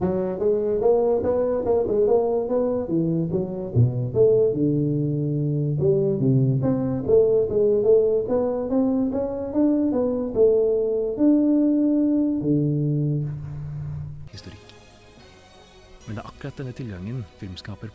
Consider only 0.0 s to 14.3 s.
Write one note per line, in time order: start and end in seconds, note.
0.00 0.39 F#3
0.39 0.80 G#3
0.80 1.22 A#3
1.23 1.64 B3
1.65 1.86 A#3
1.87 2.07 G#3
2.07 2.48 A#3
2.48 2.88 B3
2.88 3.29 E3
3.31 3.72 F#3
3.74 4.14 B2
4.14 4.53 A3
4.53 5.77 D3
5.79 6.19 G3
6.19 6.60 C3
6.62 7.03 C4
7.06 7.48 A3
7.49 7.83 G#3
7.83 8.25 A3
8.28 8.69 B3
8.69 9.11 C4
9.11 9.53 C#4
9.53 9.92 D4
9.92 10.33 B3
10.34 11.17 A3
11.17 12.41 D4
12.41 13.24 D3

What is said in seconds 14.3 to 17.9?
historikk. Men det er akkurat denne tilgangen filmskaper